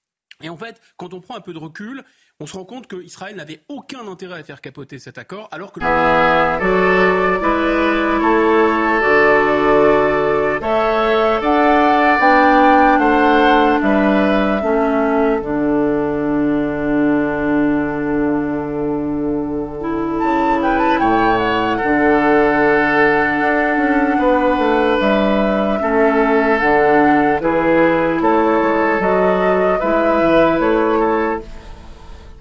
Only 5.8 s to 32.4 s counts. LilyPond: <<
  \new Staff \with { instrumentName = "flute" } { \time 4/4 \tempo 4 = 75 e''4 d''2 cis''4 | d''2 e''4 fis''4 | g''4 fis''4 e''2 | fis''1~ |
fis''2 a''8 g''16 a''16 g''8 fis''8~ | fis''1 | e''2 fis''4 b'4 | cis''4 dis''4 e''4 cis''4 | }
  \new Staff \with { instrumentName = "oboe" } { \time 4/4 gis'4 a'4 b'4 a'4~ | a'2 cis''4 d''4~ | d''4 c''4 b'4 a'4~ | a'1~ |
a'2~ a'8 b'8 cis''4 | a'2. b'4~ | b'4 a'2 gis'4 | a'2 b'4. a'8 | }
  \new Staff \with { instrumentName = "clarinet" } { \time 4/4 b4 fis'4 e'2 | fis'2 a'2 | d'2. cis'4 | d'1~ |
d'4. e'2~ e'8 | d'1~ | d'4 cis'4 d'4 e'4~ | e'4 fis'4 e'2 | }
  \new Staff \with { instrumentName = "bassoon" } { \time 4/4 e4 fis4 gis4 a4 | d2 a4 d'4 | b4 a4 g4 a4 | d1~ |
d2 cis4 a,4 | d2 d'8 cis'8 b8 a8 | g4 a4 d4 e4 | a8 gis8 fis4 gis8 e8 a4 | }
>>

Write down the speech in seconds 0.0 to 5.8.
Et en fait, quand on prend un peu de recul, on se rend compte qu'Israël n'avait aucun intérêt à faire capoter cet accord, alors que